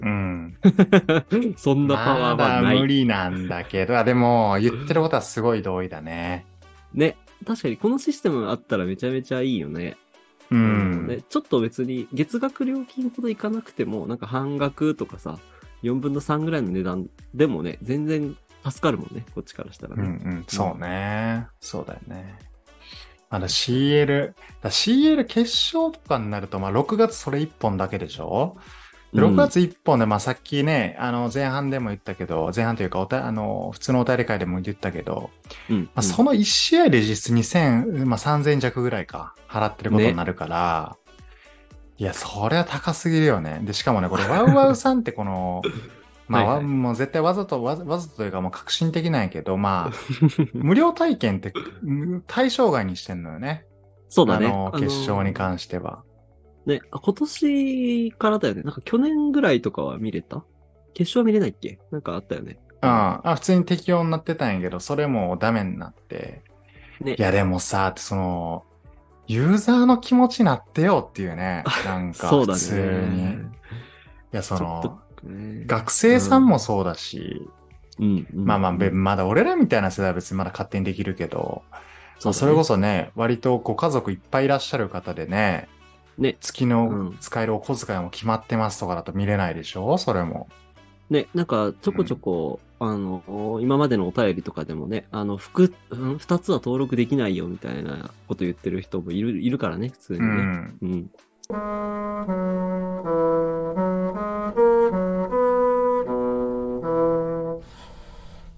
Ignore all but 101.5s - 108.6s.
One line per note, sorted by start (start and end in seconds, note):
101.50 102.26 G#3
102.26 103.02 F#3
103.03 103.74 E3
103.74 104.12 F#3
104.13 104.51 G#3
104.55 104.90 A#3
104.90 105.28 F#3
105.28 106.04 B3
106.04 106.80 B2
106.81 107.57 E3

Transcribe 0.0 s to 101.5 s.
うん。そんなパワーまだはない。無理なんだけど、あでも、言ってることはすごい同意だね。ね。確かにこのシステムあったらめちゃめちゃいいよね。うん。ね、ちょっと別に月額料金ほどいかなくても、なんか半額とかさ、4分の3ぐらいの値段でもね、全然 助かるもんね、こっちからしたらね。うんうん、そうね。そうだよね。まだ CL、だ CL 決 勝とかになると、まあ6月それ1本だけでしょ？?6 月1本で、まあさっきね、あの前半でも言ったけど、前半というかおた、あの、普通のお便り会でも言ったけど、うん、まあ、その1試合で実質2000、まあ3000弱ぐらいか、払ってることになるから、いや、それは高すぎるよね。で、しかもね、これ、ワウワウ さんってこの、まあ、はいはいわもう絶対わざと、わざわざとというか、もう革新的なんやけど、まあ、無料体験ってうん対象外にしてんのよね。そうだね。あの、決勝に。関しては。ね、あ今年からだよね。なんか去年ぐらいとかは見れた？決勝は見れないっけ？なんかあったよね。うん。あ、普通に適用になってたんやけど、それもダメになって。ねい。や、でもさ、その、ユーザーの気持ちになってよっていうね。なんか、そうだね。普通に。いや、その、とね学生さんもそうだし、うん、うんまあまあ、べまだ俺らみたいな世代は別にまだ勝手にできるけど、そねそれこそね、割とご家族いっぱいいらっしゃる方でね、ね、月のうん使えるお小遣いも決まってますとかだと見れないでしょ？それも。ね、なんか、ちょこちょこ、あの、今までのお便りとかでもね、あの、服、うん二つは登録できないよみたいなこと言ってる人もいる、いるからね、普通にうね。ん。うん。